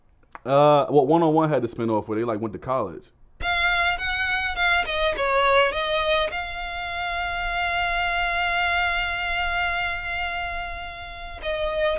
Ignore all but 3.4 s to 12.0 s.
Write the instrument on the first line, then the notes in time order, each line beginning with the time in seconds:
violin
3.42 F5
3.98 F#5
4.55 F5
4.85 D#5
5.16 C#5
5.71 D#5
6.31 F5
11.42 D#5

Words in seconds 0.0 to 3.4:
Uh, well, one on one had the spin off where they like went to college,